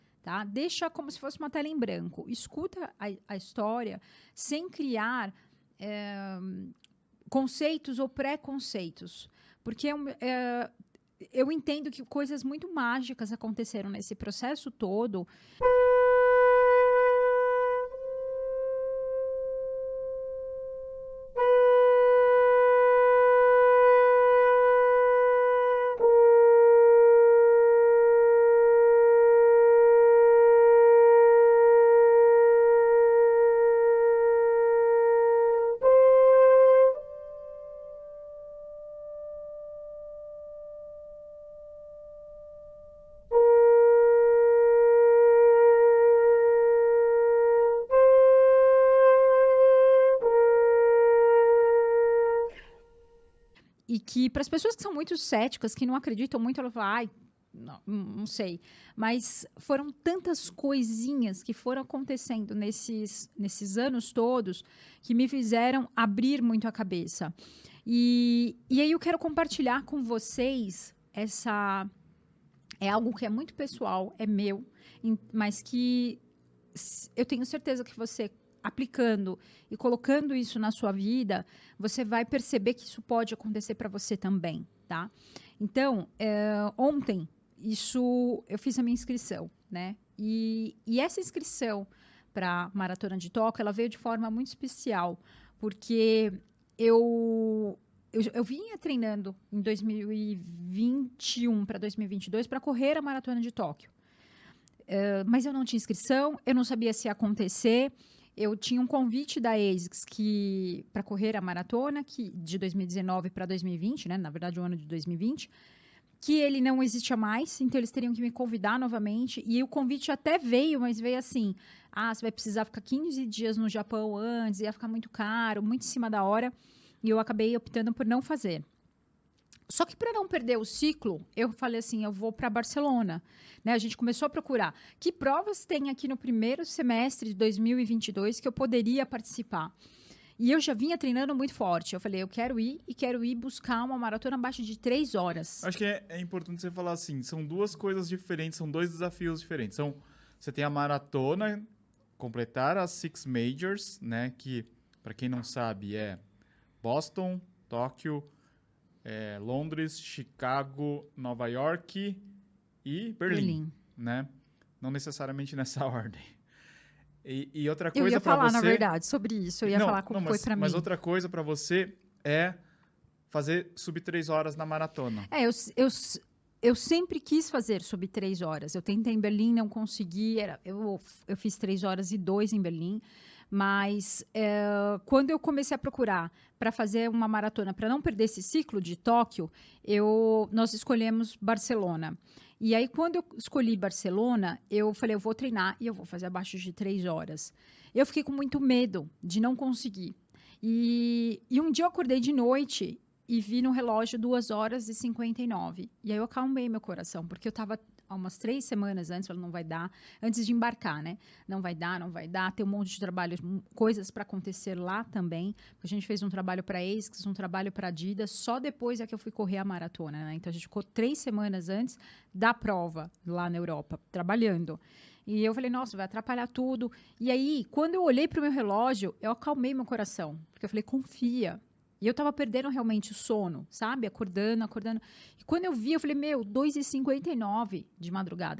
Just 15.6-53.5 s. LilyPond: \new Staff \with { instrumentName = "horn" } { \time 4/4 \tempo 4 = 52 b'2 c''2~ | c''4 b'2.~ | b'4 ais'2.~ | ais'1~ |
ais'4. c''4 d''4.~ | d''1 | ais'1 | c''2 ais'2 | }